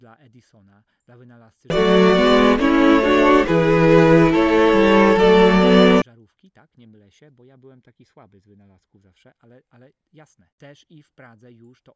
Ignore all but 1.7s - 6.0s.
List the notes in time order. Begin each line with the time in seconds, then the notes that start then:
1.70 A3 F#4 D5
1.77 F#3
2.16 G#3 B3
2.58 A3 C#4 E4 C#5
3.02 D4 F#4
3.46 E3 E4 G#4 B4
4.31 A3 A4 C#5
4.72 G3
5.16 F#3 A3 D5
5.61 B3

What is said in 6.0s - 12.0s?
żarówki, tak, nie mylę się, bo ja byłem taki słaby z wynalazków zawsze, ale, ale jasne. Też i w Pradze już to